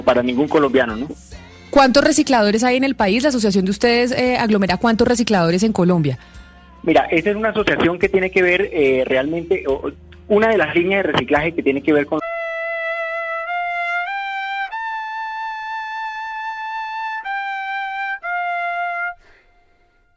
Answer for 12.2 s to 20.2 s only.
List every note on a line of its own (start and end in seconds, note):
12.20 13.46 E5
13.46 14.05 F5
14.05 14.69 G5
14.71 17.23 A5
17.24 18.19 G5
18.22 19.16 F5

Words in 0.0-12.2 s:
para ningún colombiano, ¿no? ¿Cuántos recicladores hay en el país? La asociación de ustedes eh, aglomera cuántos recicladores en Colombia. Mira, esta es una asociación que tiene que ver eh, realmente, una de las líneas de reciclaje que tiene que ver con